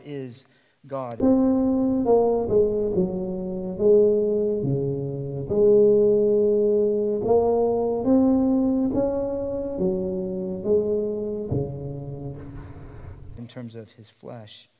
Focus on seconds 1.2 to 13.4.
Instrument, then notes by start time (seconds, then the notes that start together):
tuba
1.20 C4
2.05 A#3
2.49 G#3
2.95 F#3
3.78 G#3
4.62 C#3
5.49 G#3
7.24 A#3
8.05 C4
8.93 C#4
9.78 F#3
10.64 G#3
11.50 C#3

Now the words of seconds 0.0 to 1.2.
is God